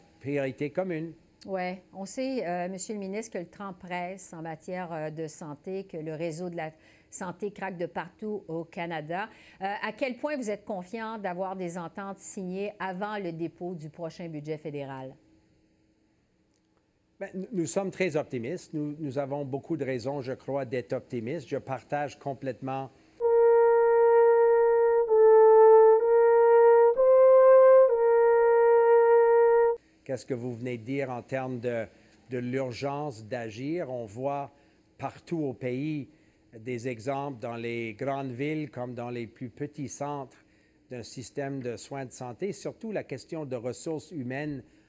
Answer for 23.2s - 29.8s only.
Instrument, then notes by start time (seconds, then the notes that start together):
horn
23.20 A#4
25.07 A4
26.00 A#4
26.95 C5
27.88 A#4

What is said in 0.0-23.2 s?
priorités communes. Oui, on sait, Monsieur le ministre, que le temps presse en matière de santé, que le réseau de la santé craque de partout au Canada. Euh, à quel point vous êtes confiant d'avoir des ententes signées avant le dépôt du prochain budget fédéral? Bien, nous sommes très optimistes. Nous, avons beaucoup de raisons, je crois, d'être optimistes. Je partage complètement